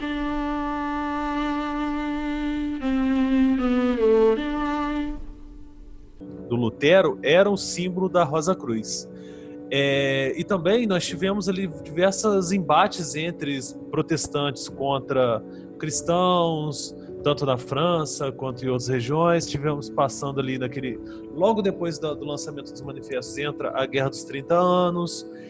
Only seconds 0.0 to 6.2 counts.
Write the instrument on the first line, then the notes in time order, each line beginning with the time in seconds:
viola
0.00 D4
2.80 C4
3.58 B3
3.98 A3
4.36 D4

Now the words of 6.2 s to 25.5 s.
do Lutero era um símbolo da Rosa Cruz. É, e também nós tivemos ali diversos embates entre protestantes contra cristãos, tanto na França quanto em outras regiões. Tivemos passando ali naquele. Logo depois do, do lançamento dos manifestos, entra a Guerra dos 30 Anos.